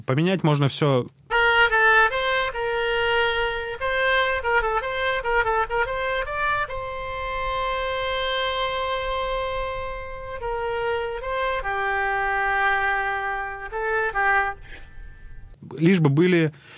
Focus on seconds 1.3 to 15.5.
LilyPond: \new Staff \with { instrumentName = "oboe" } { \time 4/4 \tempo 4 = 145 ais'4 a'4 c''4 ais'4~ | ais'2 c''4. ais'8 | a'8 c''4 ais'8 a'8 ais'8 c''4 | d''4 c''2.~ |
c''1~ | c''2 ais'2 | c''4 g'2.~ | g'2 a'4 g'4 | }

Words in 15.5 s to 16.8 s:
лишь бы были